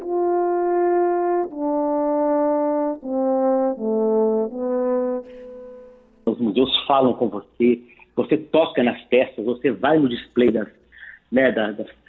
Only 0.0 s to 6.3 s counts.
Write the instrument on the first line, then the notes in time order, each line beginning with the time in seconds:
horn
0.00 F4
1.50 D4
3.02 C4
3.76 A3
4.50 B3